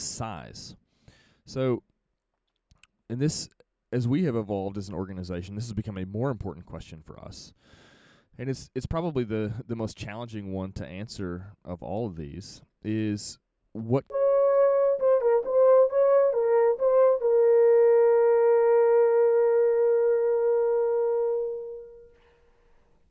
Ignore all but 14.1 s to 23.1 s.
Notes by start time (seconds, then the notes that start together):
14.10 C#5
14.99 C5
15.21 A#4
15.45 C5
15.89 C#5
16.33 A#4
16.78 C5
17.20 A#4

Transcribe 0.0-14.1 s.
size. So, and this, as we have evolved as an organization, this has become a more important question for us. And it's it's probably the the most challenging one to answer of all of these is what